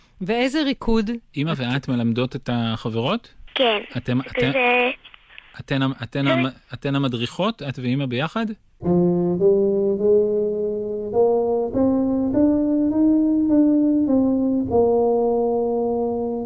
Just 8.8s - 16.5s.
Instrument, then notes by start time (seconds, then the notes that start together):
tuba
8.83 F3
9.39 G3
9.98 G#3
11.13 A#3
11.73 C4
12.33 D4
12.90 D#4
13.49 D4
14.07 C4
14.70 A#3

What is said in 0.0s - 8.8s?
ואיזה ריקוד? אמא ואת מלמדות את החברות? כן. אתם, אתם, זה... אתן, אתן, אתן המדריכות? את ואמא ביחד?